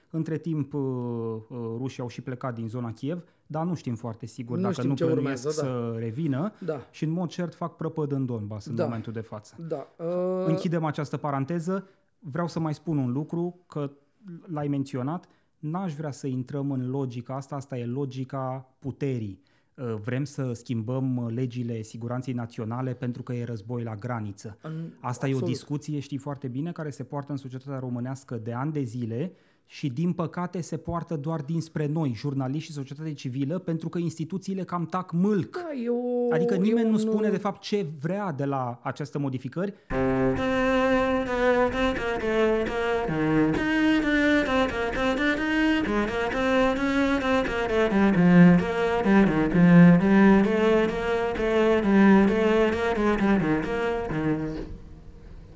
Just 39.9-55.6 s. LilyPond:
\new Staff \with { instrumentName = "cello" } { \time 4/4 \tempo 4 = 131 c4 c'2 b4 | c'8 ais8 a4 ais4 dis4 | dis'4 d'4 c'8 ais8 c'8 d'8 | dis'4 gis8 ais8 c'4 cis'4 |
c'8 ais8 a8 g8 f4 ais4 | g8 dis8 f4 g4 a4 | ais4 a4 g4 a4 | ais8 gis8 g8 dis8 ais4 dis4 | }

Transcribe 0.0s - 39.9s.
Între timp, uh, uh, rușii au și plecat din zona Kiev, dar nu știm foarte sigur Nu dacă știm nu ce plănuiesc urmează, da. să revină Da. și în mod cert fac prăpăd în Donbass în Da. momentul de față. Da. Uh, Închidem această paranteză. Vreau să mai spun un lucru, că l-ai menționat. N-aș vrea să intrăm în logica asta, asta e logica puterii. Uh, Vrem să schimbăm uh, legile siguranței naționale pentru că e război la graniță. În- Asta e o absolut. discuție, știi foarte bine, care se poartă în societatea românească de ani de zile și din păcate se poartă doar dinspre noi, jurnaliști și societate civilă, pentru că instituțiile cam tac mâlc. Da, e o, Adică e nimeni nu un- spune de fapt ce vrea de la aceste modificări,